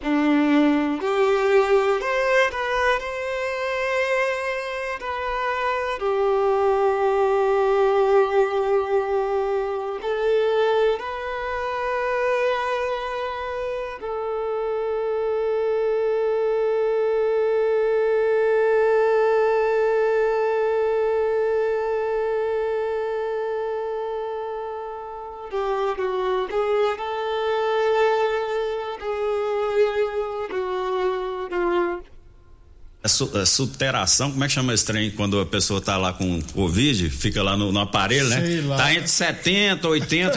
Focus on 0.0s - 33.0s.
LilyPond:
\new Staff \with { instrumentName = "violin" } { \time 4/4 \tempo 4 = 60 d'4 g'4 c''8 b'8 c''4~ | c''4 b'4 g'2~ | g'2 a'4 b'4~ | b'2 a'2~ |
a'1~ | a'1~ | a'4. g'8 fis'8 gis'8 a'4~ | a'4 gis'4. fis'4 f'8 | }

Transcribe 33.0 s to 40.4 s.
a, su- a subteração, como é que chama esse trem quando a pessoa tá lá com Covid, fica lá no, no aparelho, né? Sei lá. Tá entre 70, 80,